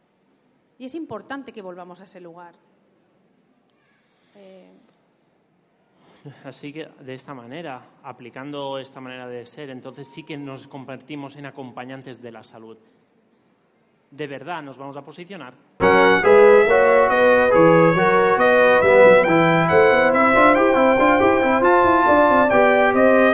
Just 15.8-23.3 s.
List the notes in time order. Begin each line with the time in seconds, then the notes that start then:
15.80 F#3 C#4 A#4 F#5
16.22 G#3 G#4 B4 E5
16.66 A#3 F#4 C#5
17.09 B3 B4 D#5
17.50 E3 G#4 C#5
17.94 F#3 F#4 A#4
18.37 B3 B4 D#5
18.81 G3 B3 E5
19.04 F#3
19.24 E3 E4 G5
19.68 A3 C5 F#5
19.91 B3
20.12 C4 E5
20.34 D4 F4
20.55 E4 G4 G5
20.74 C4 E4
20.98 D4 F4
21.20 E4 G4
21.42 C4 E4
21.61 F4 A5
21.83 E4
22.06 D4 D5
22.29 C4
22.49 B3 G4 G5
22.92 C4 C5 D#5